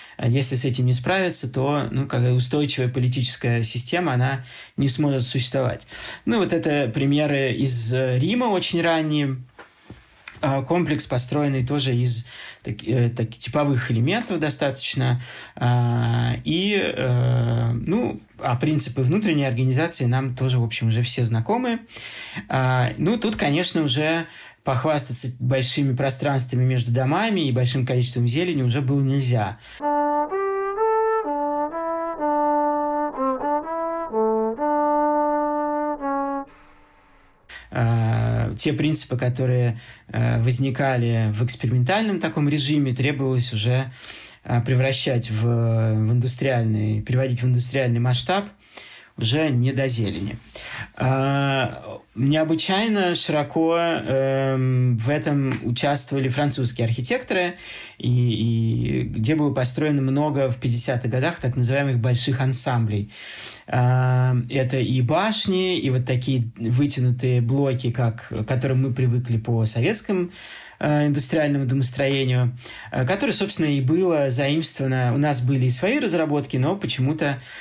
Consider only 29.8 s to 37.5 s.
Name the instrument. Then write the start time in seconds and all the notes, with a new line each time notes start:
trombone
29.80 D4
30.30 G4
30.76 A4
31.24 D4
31.70 E4
32.17 D4
33.16 C4
33.41 D4
33.62 E4
34.09 A3
34.56 D4
35.99 C#4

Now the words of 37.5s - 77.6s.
Те принципы, которые э, возникали в экспериментальном таком режиме, требовалось уже а, превращать в, в индустриальный, переводить в индустриальный масштаб уже не до зелени. Необычайно широко э, в этом участвовали французские архитекторы, и, и где было построено много в 50-х годах так называемых больших ансамблей. Э, это и башни, и вот такие вытянутые блоки, как, к которым мы привыкли по советским Э, индустриальному домостроению, э, которое, собственно, и было заимствовано. У нас были и свои разработки, но почему-то,